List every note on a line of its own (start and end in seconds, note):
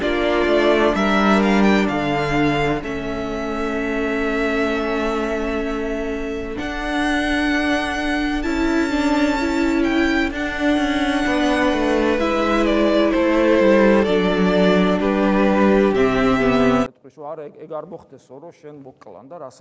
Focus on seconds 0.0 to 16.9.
0.00 0.46 A#3
0.00 2.81 D4
0.00 0.95 F4
0.00 0.95 D5
0.46 0.93 A3
0.94 1.88 G3
0.94 1.88 A#4
0.94 1.41 E5
1.42 1.62 F5
1.62 1.86 G5
1.88 2.82 D3
1.88 11.25 A4
1.88 2.81 F5
2.82 6.57 A3
2.82 6.55 C#4
2.82 6.57 E5
6.55 8.43 D4
6.55 8.45 D4
6.55 8.42 F#5
8.42 10.31 C#4
8.42 8.90 E4
8.42 9.82 A5
8.90 9.37 D4
9.40 10.32 E4
9.83 10.29 G5
10.31 10.77 D4
10.31 12.19 D4
10.31 12.19 F#5
10.77 11.24 C#4
11.25 11.72 B3
11.25 13.13 B4
11.72 12.18 A3
12.18 13.12 G#3
12.18 14.06 E4
12.18 12.65 E5
12.65 13.11 D5
13.11 13.60 A3
13.11 14.99 A4
13.11 14.04 C5
13.60 14.06 G3
14.04 14.99 F#3
14.04 15.94 D4
14.04 14.98 D5
14.99 15.92 G3
14.99 16.86 G4
14.99 15.94 B4
15.92 16.86 C3
15.92 16.40 C4
15.92 16.86 E5
16.40 16.86 B3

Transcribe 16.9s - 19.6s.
ეთქვი რომ არა ეგ არ მოხდესო რომ შენ მოკლან და რას